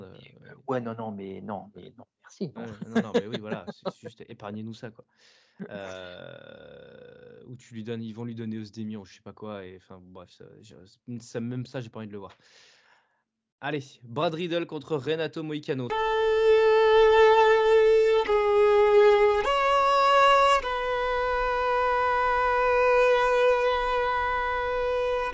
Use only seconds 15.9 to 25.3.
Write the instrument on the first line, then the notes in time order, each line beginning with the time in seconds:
violin
15.90 A4
18.26 G#4
19.44 C#5
20.62 B4